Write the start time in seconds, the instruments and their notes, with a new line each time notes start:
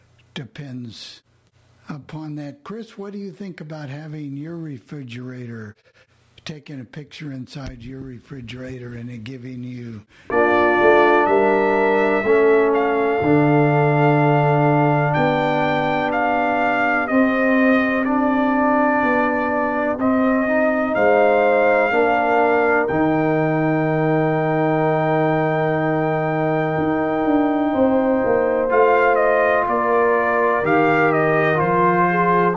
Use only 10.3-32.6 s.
10.30 tuba A#3, trombone D4, horn F4, trumpet D5
10.81 tuba A3
11.26 tuba G3, horn A#4, trumpet E5
12.23 tuba A3, trombone C#4, horn A4
12.74 trumpet F5
13.21 tuba D3, trombone D4
15.13 tuba B3, horn G4, trumpet G5
16.11 trumpet F5
17.07 trombone C4, tuba C4, trumpet D#5
18.04 trombone D4, trumpet D5
19.03 tuba B3
19.98 tuba C4, trombone C4, trumpet D#5
20.48 trombone D#4
20.94 tuba G#3, horn C5, trumpet F5
21.90 tuba A#3, trombone D4, horn A#4
22.87 tuba D#3, trombone D#4, trumpet G5
26.77 tuba D#4
27.24 tuba D4
27.72 tuba C4, horn C5
28.24 tuba A#3
28.69 tuba A3, trombone F4, trumpet F5
29.15 trumpet D#5
29.66 tuba A#3, horn A#4, trumpet D5
30.62 tuba D#3, trombone G4, trumpet F5
31.12 trumpet D#5
31.55 tuba F3, trombone F4, trumpet C5
32.09 horn G#4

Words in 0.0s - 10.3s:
depends upon that. Chris, what do you think about having your refrigerator taking a picture inside your refrigerator and it giving you